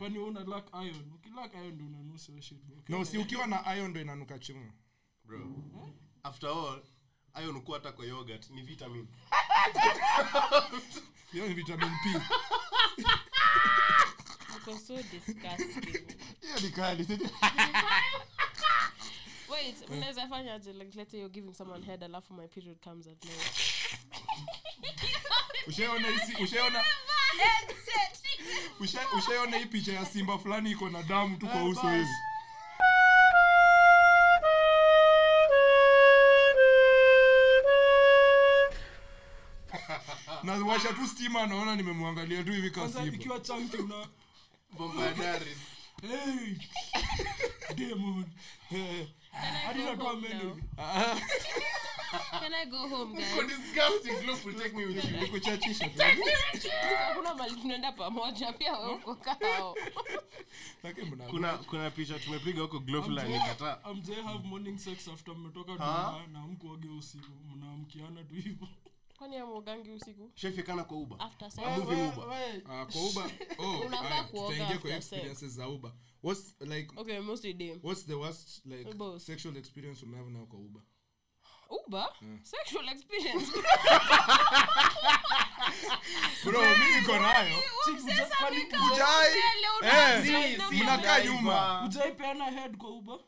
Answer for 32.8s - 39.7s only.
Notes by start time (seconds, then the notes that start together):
32.80 F#5
33.32 F5
34.42 D#5
35.48 C#5
36.54 C5
37.63 C#5